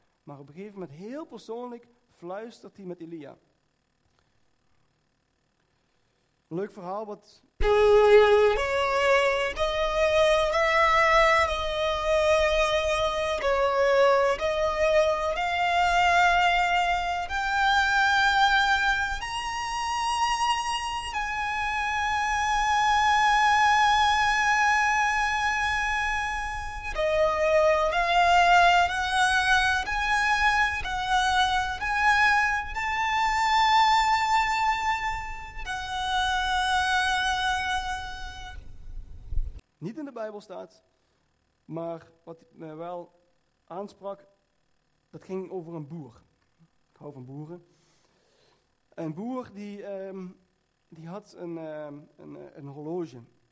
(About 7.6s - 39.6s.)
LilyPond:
\new Staff \with { instrumentName = "violin" } { \time 4/4 \tempo 4 = 62 gis'4 cis''4 dis''4 e''4 | dis''2 cis''4 dis''4 | f''2 g''2 | ais''2 gis''2~ |
gis''1 | dis''4 f''4 fis''4 gis''4 | fis''4 gis''4 a''2~ | a''4 fis''2. | }